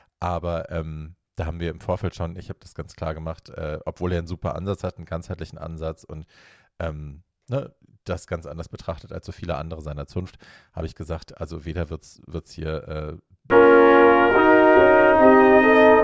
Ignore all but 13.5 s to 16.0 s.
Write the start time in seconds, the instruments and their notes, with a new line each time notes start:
13.50 tuba A#3, trombone C#4, horn F4, trumpet A#4
14.31 tuba D#4, trombone D#4, horn F#4
14.77 tuba C#4
15.18 tuba C4, horn G4, trumpet D#5
15.62 horn A4